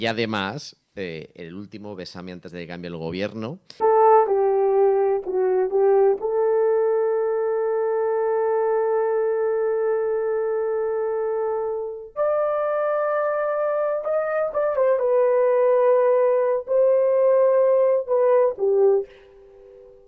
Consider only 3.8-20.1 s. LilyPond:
\new Staff \with { instrumentName = "horn" } { \time 4/4 \tempo 4 = 126 a'4 g'2 fis'4 | g'4 a'2.~ | a'1~ | a'1~ |
a'4. d''2~ d''8~ | d''4. dis''4 d''8 c''8 b'8~ | b'2. c''4~ | c''2 b'4 g'4 | }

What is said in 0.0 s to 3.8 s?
Y además, eh, el último, Besame antes de que cambie el gobierno.